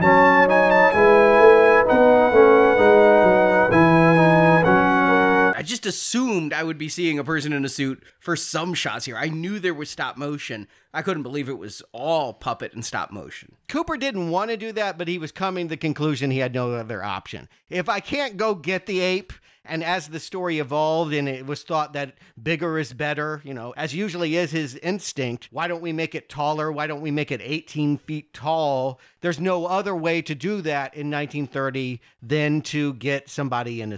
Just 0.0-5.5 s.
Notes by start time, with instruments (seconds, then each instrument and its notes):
0.00 tuba F#3, trombone C#4, horn C#5, trumpet A5
0.47 trombone D#4, trumpet G#5
0.70 trumpet A5
0.91 tuba G#3, trombone E4, horn B4, trumpet G#5
1.38 tuba A3
1.85 tuba B3, trombone D#4, trumpet F#5
2.31 tuba A3, trombone C#4
2.76 tuba G#3, trombone D#4
3.22 tuba F#3
3.71 tuba E3, trombone E4, trumpet G#5
4.16 trombone D#4
4.63 tuba F#3, trombone C#4, trumpet F#5
5.07 horn A#4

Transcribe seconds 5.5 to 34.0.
I just assumed I would be seeing a person in a suit for some shots here. I knew there was stop motion. I couldn't believe it was all puppet and stop motion. Cooper didn't want to do that, but he was coming to the conclusion he had no other option. If I can't go get the ape, and as the story evolved and it was thought that bigger is better, you know, as usually is his instinct, why don't we make it taller? Why don't we make it 18 feet tall? There's no other way to do that in 1930 than to get somebody in a